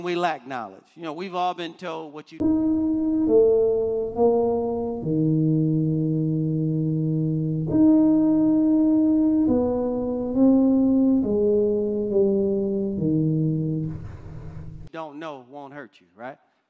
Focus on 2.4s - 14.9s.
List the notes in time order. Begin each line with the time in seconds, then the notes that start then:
2.40 D#4
3.27 A3
4.15 A#3
5.02 D#3
7.70 D#4
9.47 B3
10.34 C4
11.23 G#3
12.10 G3
12.97 D#3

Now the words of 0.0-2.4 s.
we lack knowledge. You know, we've all been told what you